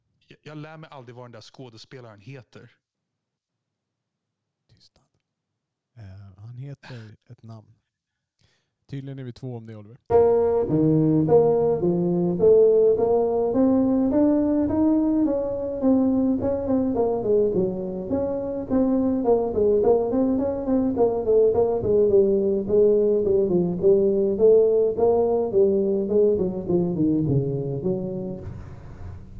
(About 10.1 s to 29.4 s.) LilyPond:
\new Staff \with { instrumentName = "tuba" } { \time 4/4 \tempo 4 = 105 ais4 dis4 ais4 f4 | a4 ais4 c'4 d'4 | dis'4 cis'4 c'4 cis'8 c'8 | ais8 gis8 fis4 cis'4 c'4 |
ais8 gis8 ais8 c'8 cis'8 c'8 ais8 a8 | ais8 gis8 g4 gis4 g8 f8 | g4 a4 ais4 g4 | gis8 fis8 f8 dis8 cis4 fis4 | }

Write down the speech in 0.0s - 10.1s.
Jag, jag lär mig aldrig vad den där skådespelaren heter. Tystnad. Eh, han heter ett namn. Tydligen är vi två om det Oliver.